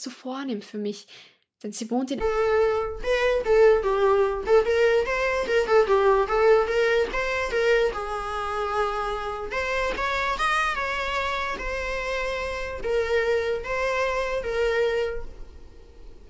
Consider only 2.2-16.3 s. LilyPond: \new Staff \with { instrumentName = "viola" } { \time 4/4 \tempo 4 = 147 a'2 b'4 a'4 | g'4. a'8 ais'4 c''4 | ais'8 a'8 g'4 a'4 ais'4 | c''4 ais'4 gis'2~ |
gis'2 c''4 cis''4 | dis''4 cis''2 c''4~ | c''2 ais'2 | c''2 ais'2 | }